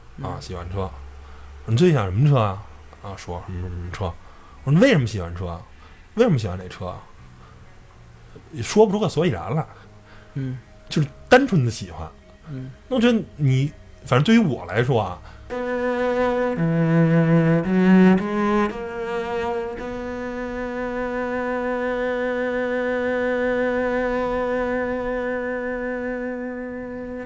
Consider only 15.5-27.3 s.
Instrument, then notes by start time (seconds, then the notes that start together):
cello
15.50 B3
16.57 E3
17.64 F#3
18.19 G#3
18.69 A#3
19.79 B3